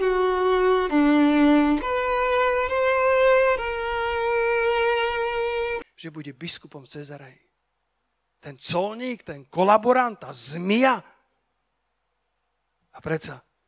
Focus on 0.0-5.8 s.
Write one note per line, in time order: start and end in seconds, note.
0.00 0.90 F#4
0.90 1.79 D4
1.82 2.69 B4
2.69 3.57 C5
3.57 5.80 A#4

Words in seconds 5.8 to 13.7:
že bude biskupom v Cezareji? Ten colník, ten kolaborant, tá zmia. A predsa